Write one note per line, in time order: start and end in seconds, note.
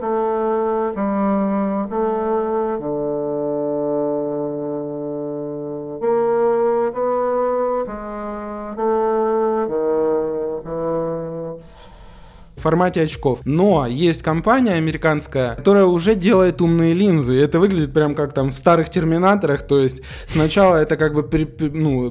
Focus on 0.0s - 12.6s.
0.00 0.92 A3
0.95 1.87 G3
1.90 2.79 A3
2.79 6.00 D3
6.00 6.92 A#3
6.92 7.85 B3
7.86 8.76 G#3
8.76 9.68 A3
9.68 10.60 D#3
10.64 11.56 E3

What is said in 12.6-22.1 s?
формате очков. Но есть компания американская, которая уже делает умные линзы. И это выглядит прям как там в старых терминаторах. То есть сначала это как бы ну,